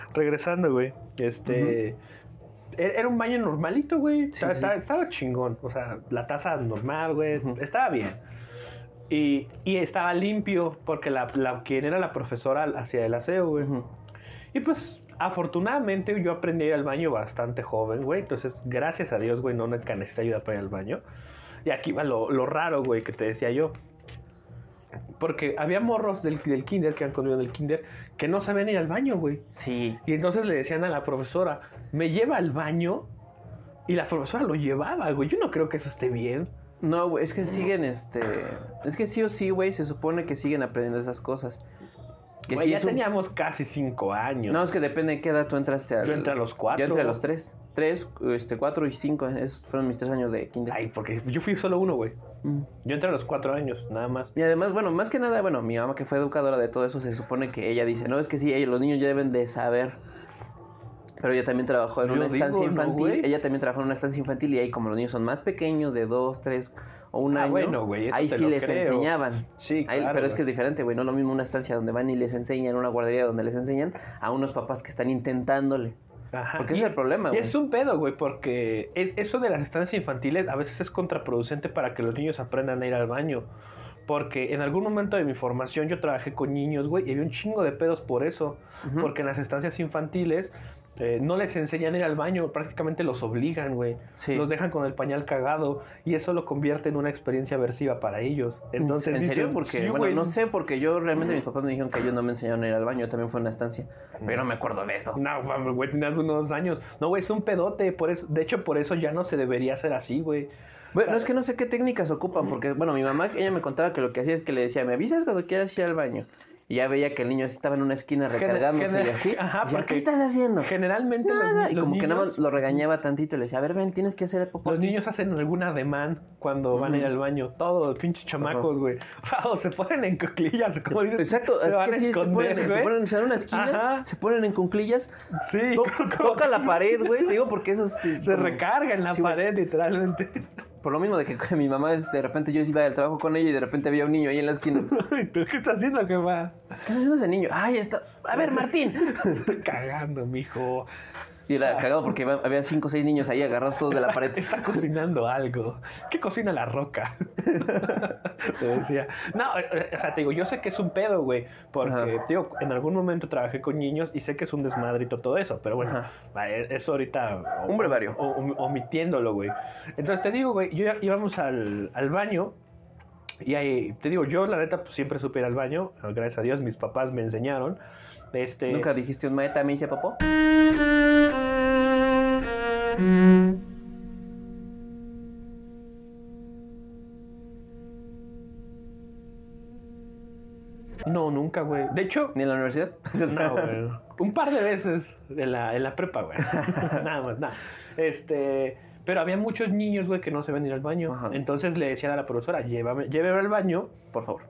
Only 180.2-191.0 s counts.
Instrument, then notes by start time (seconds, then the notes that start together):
cello
180.20 D#4
180.76 D4
181.31 C4
182.43 A#3
182.97 F#3
183.51 A#3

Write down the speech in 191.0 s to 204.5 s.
No, nunca, güey. De hecho, ¿Ni en la universidad? no, güey. Un par de veces en la, en la prepa, güey. nada más, nada. Este, pero había muchos niños, güey, que no se ven ir al baño. Ajá. Entonces le decían a la profesora, llévame, lléveme al baño, Por favor.